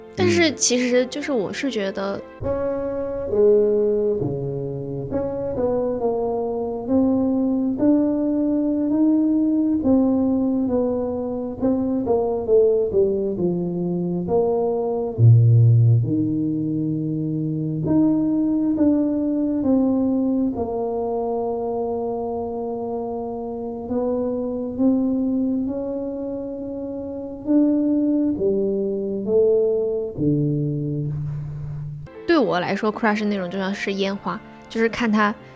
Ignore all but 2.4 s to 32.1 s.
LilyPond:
\new Staff \with { instrumentName = "tuba" } { \time 4/4 \tempo 4 = 67 cis'4 gis4 cis4 cis'8 b8 | ais4 c'4 d'4~ d'16 dis'8.~ | dis'16 c'4 b4 c'8 ais8 a8 g16~ | g16 f4 ais4 ais,4 dis8.~ |
dis4~ dis16 dis'4 d'4 c'8.~ | c'16 ais2.~ ais8. | b4 c'4 cis'2 | d'4 g4 a4 d4 | }